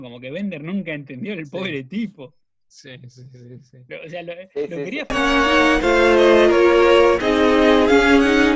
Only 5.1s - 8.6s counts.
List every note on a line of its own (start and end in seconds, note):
5.10 5.80 A#3
5.10 5.46 C#4
5.10 5.79 C#5
5.10 5.82 F#5
5.46 5.80 D#4
5.81 6.50 A3
5.81 7.19 F4
5.81 6.47 C5
5.81 6.16 F5
6.17 6.51 D#5
6.47 7.19 A#3
6.47 7.16 A#4
6.47 7.19 C#5
7.20 7.89 C4
7.20 7.89 D#4
7.20 8.56 G#4
7.20 7.87 D#5
7.87 8.23 C#4
7.87 8.56 C#4
7.87 8.19 F5
8.19 8.56 D#4
8.19 8.54 F#5